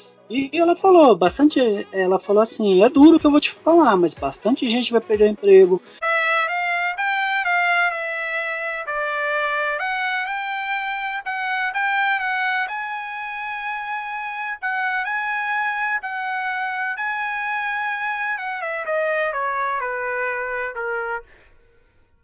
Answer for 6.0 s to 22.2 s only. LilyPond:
\new Staff \with { instrumentName = "trumpet" } { \time 4/4 \tempo 4 = 126 e''4 f''4 g''4 f''4 | e''2 d''2 | fis''4 g''2 fis''4 | g''4 fis''4 gis''2~ |
gis''2 fis''4 gis''4~ | gis''4 fis''2 gis''4~ | gis''2 fis''8 e''8 dis''4 | cis''4 b'2 ais'4 | }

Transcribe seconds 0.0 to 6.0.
E ela falou, bastante, ela falou assim, é duro que eu vou te falar, mas bastante gente vai perder o emprego,